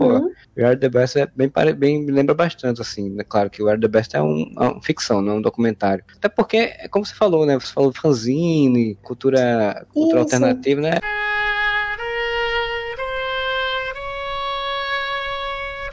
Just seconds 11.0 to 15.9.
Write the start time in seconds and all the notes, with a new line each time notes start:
11.01 G#4
11.98 A#4
12.97 C5
13.94 C#5